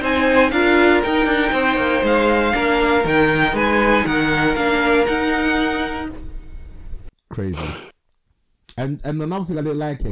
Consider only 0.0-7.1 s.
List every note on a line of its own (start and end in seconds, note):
0.00 0.51 C4
0.00 0.51 D#4
0.00 0.50 C5
0.00 0.50 G#5
0.50 1.02 D4
0.50 1.04 F4
0.50 1.52 A#4
0.50 1.01 F5
1.03 2.51 D#4
1.03 1.25 D#4
1.03 2.04 G5
1.25 1.50 D4
1.51 1.76 C4
1.51 2.53 C5
1.76 2.01 A#3
2.03 2.53 G#3
2.03 3.06 F5
2.51 3.04 A#3
2.51 3.02 D4
2.51 3.53 A#4
3.04 3.53 D#3
3.04 4.56 D#4
3.04 3.56 G5
3.53 4.03 G#3
3.53 4.04 B4
3.53 4.06 G#5
4.05 4.56 D#3
4.05 6.07 A#4
4.05 4.55 F#5
4.55 5.06 A#3
4.55 5.05 D4
4.55 5.05 F5
5.05 6.06 D#4
5.05 6.09 D#4
5.05 6.08 F#5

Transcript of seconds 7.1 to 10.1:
crazy. And and another thing I didn't like it.